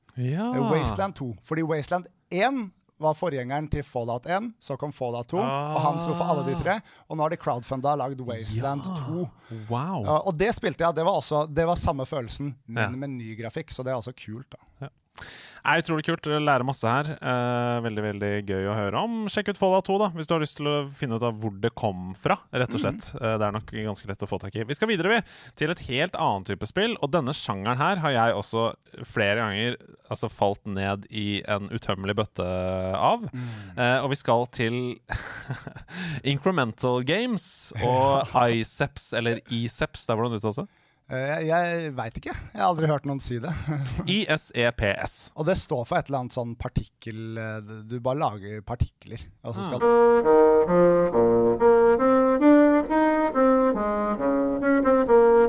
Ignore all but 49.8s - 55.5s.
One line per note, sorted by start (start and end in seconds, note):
49.80 50.22 A#3
50.22 50.66 D#3
50.67 51.10 F3
51.12 51.56 A#2
51.59 51.98 A#3
51.98 52.39 C4
52.39 52.83 D4
52.89 53.33 D#4
53.33 53.74 C4
53.74 54.17 G#3
54.17 54.60 C#3
54.60 54.82 C#4
54.83 55.05 C4
55.07 55.49 A#3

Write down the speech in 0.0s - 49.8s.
Ja. Eh, Wasteland 2. Fordi Wasteland 1 var forgjengeren til Fallout 1, så kom Fallout 2, og han sto for alle de tre. Og nå har de crowdfunda lagd Wasteland 2. Wow. Ja, og det spilte jeg. Det var, også, det var samme følelsen, men Ja. med ny grafikk. Så det er også kult. da Er utrolig kult. Lærer masse her. Eh, veldig veldig gøy å høre om. Sjekk ut Fallout 2 da, hvis du har lyst til å finne ut av hvor det kom fra. rett og slett. Eh, det er nok ganske lett å få tak i. Vi skal videre vi, til et helt annet type spill. Og denne sjangeren her har jeg også flere ganger altså, falt ned i en utømmelig bøtte av. Eh, og vi skal til Incremental Games og ICEPS, eller ICEPS, det er hvordan det uttales. Eh, Jeg, jeg veit ikke. Jeg har aldri hørt noen si det. ISEPS. Og det står for et eller annet sånn partikkel eh, Du bare lager partikler. Og så skal Ah.